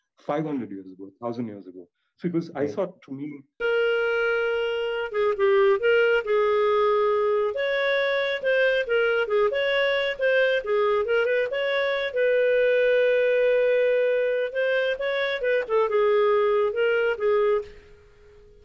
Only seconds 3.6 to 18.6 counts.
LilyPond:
\new Staff \with { instrumentName = "clarinet" } { \time 4/4 \tempo 4 = 137 ais'2.~ ais'8 gis'8 | g'4 ais'4 gis'2~ | gis'4 cis''2 c''4 | ais'4 gis'8 cis''4. c''4 |
gis'4 ais'8 b'8 cis''4. b'8~ | b'1~ | b'4 c''4 cis''4 b'8 a'8 | gis'2 ais'4 gis'4 | }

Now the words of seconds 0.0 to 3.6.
500 years ago, 1,000 years ago. So it was, I thought to me,